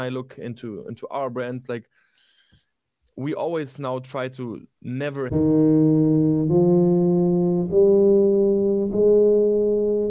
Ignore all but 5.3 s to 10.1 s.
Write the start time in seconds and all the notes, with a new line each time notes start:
5.31 D#3
6.48 F3
7.70 G3
8.92 G#3